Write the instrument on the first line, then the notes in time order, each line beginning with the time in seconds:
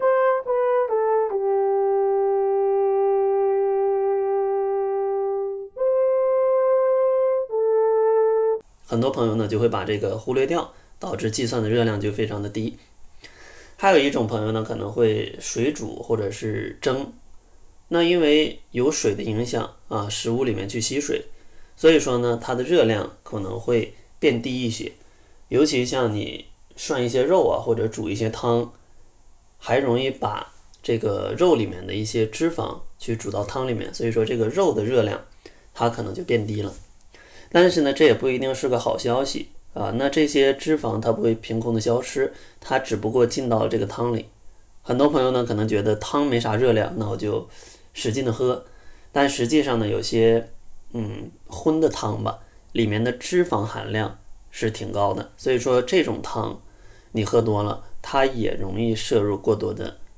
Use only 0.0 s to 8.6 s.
horn
0.00 C5
0.46 B4
0.88 A4
1.30 G4
5.76 C5
7.49 A4